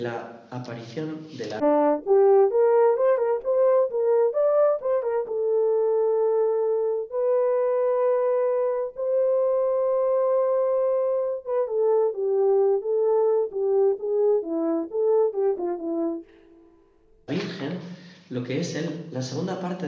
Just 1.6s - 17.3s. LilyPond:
\new Staff \with { instrumentName = "horn" } { \time 4/4 \tempo 4 = 131 d'4 g'4 ais'4 c''8 ais'8 | c''4 ais'4 d''4 c''8 ais'8 | a'1 | b'1 |
c''1~ | c''4. b'8 a'4 g'4~ | g'8 a'4. g'4 gis'4 | e'4 a'4 g'8 f'8 e'4 | }